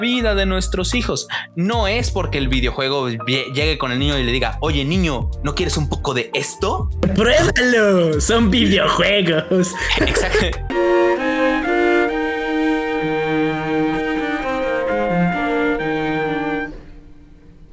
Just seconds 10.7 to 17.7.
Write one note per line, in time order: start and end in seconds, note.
10.70 11.16 A#3
10.70 11.17 F4
10.70 11.17 C#5
10.70 11.16 A#5
11.16 11.62 C4
11.16 11.64 D#4
11.16 11.64 C5
11.16 11.63 G#5
11.63 12.08 D4
11.63 12.08 F4
11.63 14.41 A#4
11.63 12.09 F5
12.08 15.31 D#4
12.08 13.00 D#4
12.08 14.86 G5
13.02 13.94 D#3
13.96 14.19 D#4
14.19 14.42 D4
14.41 14.63 C4
14.41 15.33 C5
14.63 14.86 A#3
14.87 15.10 G#3
14.87 15.78 F5
15.10 15.33 F3
15.33 15.79 A#3
15.33 15.78 D4
15.33 16.72 A#4
15.78 16.72 D#3
15.78 16.25 D#4
15.78 16.70 G5
16.25 16.71 D4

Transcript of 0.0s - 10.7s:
vida de nuestros hijos. No es porque el videojuego llegue con el niño y le diga, oye niño, ¿no quieres un poco de esto? Pruébalo, son videojuegos. Exacto,